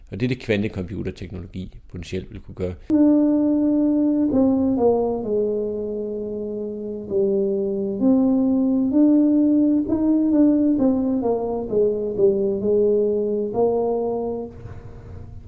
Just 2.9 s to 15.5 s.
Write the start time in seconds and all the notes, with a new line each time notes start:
2.90 D4
4.31 C4
4.77 A#3
5.23 G#3
7.09 G3
7.99 C4
8.91 D4
9.88 D#4
10.31 D4
10.78 C4
11.22 A#3
11.69 G#3
12.16 G3
12.60 G#3
13.53 A#3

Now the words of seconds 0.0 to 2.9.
Og det er det kvantecomputerteknologi potentielt vil kunne gøre.